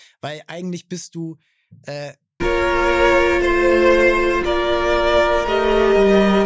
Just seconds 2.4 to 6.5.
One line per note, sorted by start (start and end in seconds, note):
2.40 3.39 A#3
2.40 5.45 F4
2.40 3.40 A#4
2.40 3.42 C#5
3.39 4.41 A3
3.39 4.42 C5
3.39 4.43 C5
4.44 5.45 A#3
4.44 6.46 A#4
4.44 5.46 D5
5.45 5.95 A3
5.45 6.46 G4
5.45 6.46 D#5
5.95 6.46 G3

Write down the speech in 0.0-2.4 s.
weil eigentlich bist du, äh,